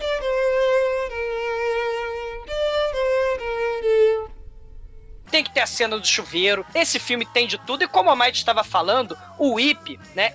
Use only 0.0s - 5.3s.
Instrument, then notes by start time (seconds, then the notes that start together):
violin
0.00 D5
0.21 C5
1.09 A#4
2.47 D5
2.92 C5
3.39 A#4
3.81 A4